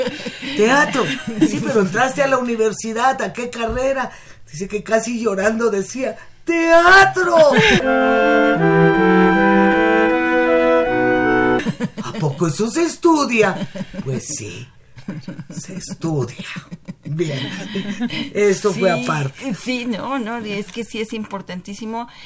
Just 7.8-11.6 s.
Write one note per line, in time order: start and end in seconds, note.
7.80 8.55 A3
7.80 8.18 C4
7.80 8.56 C5
7.80 8.58 F5
8.20 8.58 D4
8.55 8.93 E3
8.55 10.86 E4
8.55 8.95 G4
8.55 10.10 G5
8.95 9.33 F#3
8.95 9.33 A4
9.33 9.71 G3
9.33 11.22 B4
9.73 10.10 A3
10.10 10.86 B3
10.10 10.46 F#5
10.46 10.84 E5
10.84 11.59 B2
10.84 11.59 D#4
10.84 11.59 F#5
11.22 11.59 A4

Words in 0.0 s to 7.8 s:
teatro. Sí, pero entraste a la universidad, ¿a qué carrera? Dice que casi llorando decía, teatro.